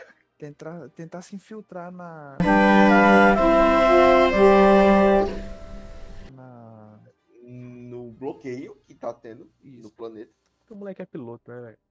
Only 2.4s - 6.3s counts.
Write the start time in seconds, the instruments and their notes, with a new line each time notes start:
2.40 cello G3, saxophone D4, viola B4, clarinet G5
2.89 clarinet F5
3.34 cello C4, saxophone E4, viola C5, clarinet E5
3.85 saxophone F4
4.31 cello G3, saxophone G4, clarinet D5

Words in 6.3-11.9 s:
na... no bloqueio que tá tendo no Isso. planeta. O moleque é piloto, né, velho?